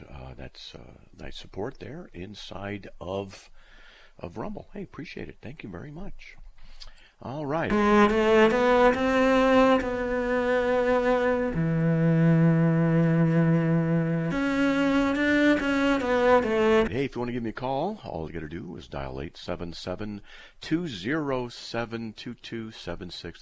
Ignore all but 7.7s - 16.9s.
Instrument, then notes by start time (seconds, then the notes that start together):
cello
7.70 G#3
8.09 A3
8.50 B3
8.94 C4
9.80 B3
11.54 E3
14.31 C#4
15.15 D4
15.60 C#4
16.00 B3
16.43 A3